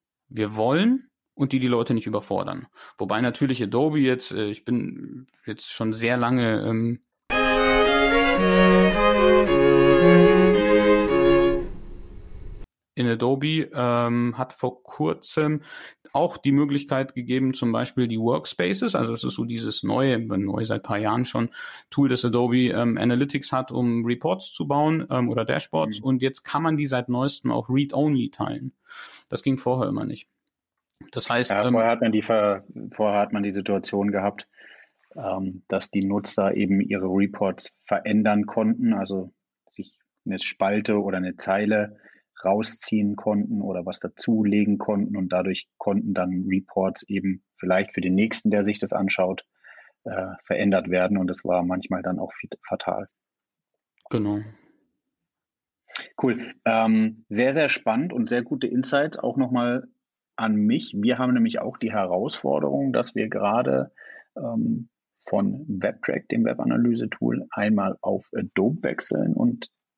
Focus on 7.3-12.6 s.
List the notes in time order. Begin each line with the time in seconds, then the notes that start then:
7.30 C4 G#4 D#5 G#5
7.57 F#5
7.85 C#4 F5
8.11 A#4 C#5
8.23 B4
8.37 F#3 A#4 D#5
8.93 G#3 G#4 C5
9.17 F#4
9.45 C#3 F4 G#4 C#5
10.00 F3
10.27 F#3
10.53 G#3 D#4 C5
11.06 C#3 F4 C#5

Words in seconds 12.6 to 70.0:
in Adobe ähm, hat vor kurzem auch die Möglichkeit gegeben, zum Beispiel die Workspaces, also es ist so dieses neue, neu seit paar Jahren schon, Tool, das Adobe ähm, Analytics hat, um Reports zu bauen ähm, oder Dashboards. Mhm. Und jetzt kann man die seit neuestem auch Read-Only teilen. Das ging vorher immer nicht. Das heißt, ja, ähm, vorher hat man die vorher hat man die Situation gehabt, ähm, dass die Nutzer eben ihre Reports verändern konnten, also sich eine Spalte oder eine Zeile rausziehen konnten oder was dazulegen konnten und dadurch konnten dann Reports eben vielleicht für den nächsten, der sich das anschaut, äh, verändert werden und das war manchmal dann auch fatal. Genau. Cool. Ähm, sehr, sehr spannend und sehr gute Insights auch nochmal an mich. Wir haben nämlich auch die Herausforderung, dass wir gerade ähm, von WebTrack, dem Webanalyse-Tool, einmal auf Adobe wechseln und